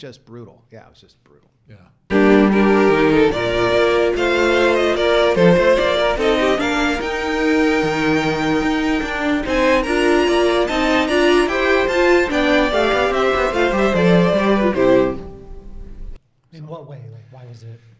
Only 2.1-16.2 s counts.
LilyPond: <<
  \new Staff \with { instrumentName = "violin" } { \time 4/4 \tempo 4 = 147 g'4 ais'2 d''4~ | d''4 f''4. dis''8 d''4 | c''4 d''4 dis''4 f''4 | g''1~ |
g''2 gis''4 ais''4~ | ais''4 a''4 ais''4 g''4 | a''4 g''4 f''4 e''4 | f''8 e''8 d''2 c''4 | }
  \new Staff \with { instrumentName = "violin" } { \time 4/4 d'4 g'4. a'8 ais'4~ | ais'4 c''2 ais'4 | a'8 c''4 ais'8 a'8 g'8 ais'4~ | ais'1~ |
ais'2 c''4 ais'4 | d''4 dis''4 d''4 c''4~ | c''4 d''2 c''4~ | c''2~ c''8 b'8 g'4 | }
  \new Staff \with { instrumentName = "viola" } { \time 4/4 ais4 d'4 dis'4 f'4~ | f'1~ | f'2 dis'4 d'4 | dis'1~ |
dis'4 d'4 dis'4 f'4~ | f'4 dis'4 f'4 g'4 | f'4 d'4 g'2 | f'8 g'8 a'4 g'8. f'16 e'4 | }
  \new Staff \with { instrumentName = "cello" } { \time 4/4 g2 dis4 ais,4 | ais4 a2 ais4 | f8 a8 ais4 c'4 ais4 | dis'2 dis2 |
dis'4 d'4 c'4 d'4 | ais4 c'4 d'4 e'4 | f'4 b4 a8 b8 c'8 b8 | a8 g8 f4 g4 c4 | }
>>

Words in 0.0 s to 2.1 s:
just brutal. Yeah, it was just brutal. yeah.